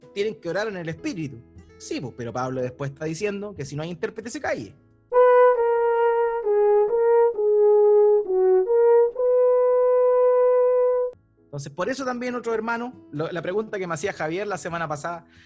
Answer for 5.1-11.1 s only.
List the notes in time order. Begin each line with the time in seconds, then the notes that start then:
5.12 B4
5.55 A#4
6.43 G#4
6.88 A#4
7.34 G#4
8.25 F#4
8.65 A#4
9.15 B4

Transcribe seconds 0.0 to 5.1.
tienen que orar en el espíritu. Sí, pues, pero Pablo después está diciendo que si no hay intérprete se calle.